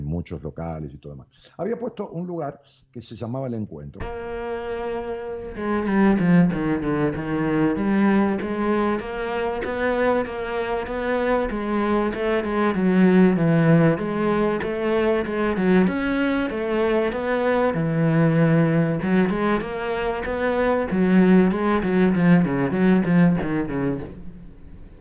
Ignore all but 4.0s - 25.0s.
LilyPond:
\new Staff \with { instrumentName = "cello" } { \time 4/4 \tempo 4 = 96 ais2~ ais8 gis8 g8 f8 | dis8 d8 dis4 g4 gis4 | ais4 b4 ais4 b4 | gis4 a8 gis8 fis4 e4 |
gis4 a4 gis8 fis8 cis'4 | a4 b4 e2 | fis8 gis8 ais4 b4 fis4 | gis8 fis8 f8 cis8 fis8 f8 dis8 cis8 | }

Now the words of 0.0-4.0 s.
muchos locales y todo demás. Había puesto un lugar que se llamaba El Encuentro.